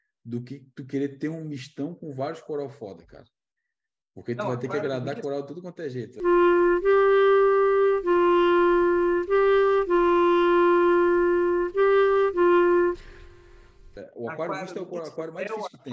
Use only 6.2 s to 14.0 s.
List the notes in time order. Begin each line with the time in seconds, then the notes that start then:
6.20 F4
6.81 G4
8.03 F4
9.27 G4
9.87 F4
11.74 G4
12.33 F4